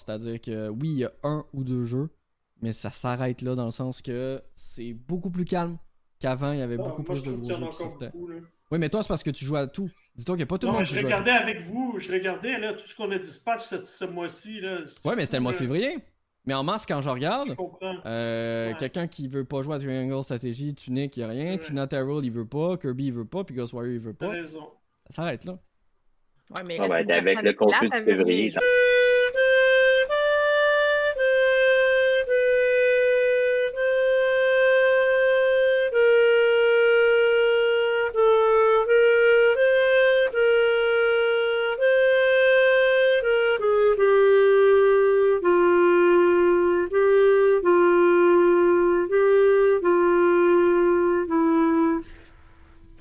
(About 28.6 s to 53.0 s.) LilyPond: \new Staff \with { instrumentName = "clarinet" } { \time 4/4 \tempo 4 = 82 b'4 c''4 d''4. c''8~ | c''4 b'2 c''4~ | c''2 ais'2~ | ais'4 a'4 ais'4 c''4 |
ais'2 c''2 | ais'8 gis'8 g'2 f'4~ | f'4 g'4 f'2 | g'4 f'2 e'4 | }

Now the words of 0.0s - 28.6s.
C'est-à-dire que oui, il y a un ou deux jeux mais ça s'arrête là dans le sens que c'est beaucoup plus calme qu'avant. Il y avait beaucoup plus de gros jeux qui sortaient. oui, mais toi, c'est parce que tu joues à tout. Dis-toi qu'il n'y a pas tout le monde. Je regardais avec vous, je regardais là, tout ce qu'on a dispatch ce, mois-ci. Oui, mais c'était le mois de février. Mais en masse, quand je regarde, Je euh, Ouais. quelqu'un qui veut pas jouer à Triangle Strategy, Tunic, il a rien. Ouais. Tina Terrell, il veut pas. Kirby, il veut pas. Puis Ghost Warrior, il veut pas. raison. Ça s'arrête là. Ouais, mais Ah ben, avec le contenu de février, jouer.